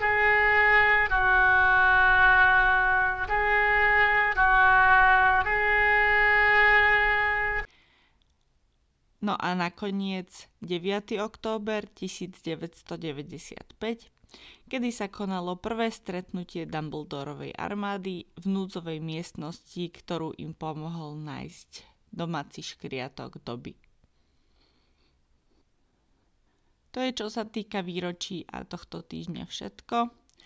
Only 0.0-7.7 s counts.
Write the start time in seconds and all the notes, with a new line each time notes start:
0.00 G#4
1.09 F#4
3.28 G#4
4.35 F#4
5.44 G#4